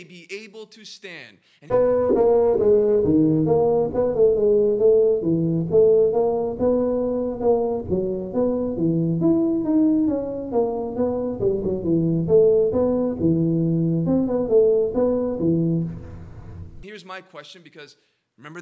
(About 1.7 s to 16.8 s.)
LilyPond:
\new Staff \with { instrumentName = "tuba" } { \time 4/4 \tempo 4 = 136 b4 ais4 gis4 dis4 | ais4 b8 a8 gis4 a4 | e4 a4 ais4 b4~ | b4 ais4 fis4 b4 |
e4 e'4 dis'4 cis'4 | ais4 b4 g8 fis8 e4 | a4 b4 e2 | c'8 b8 a4 b4 e4 | }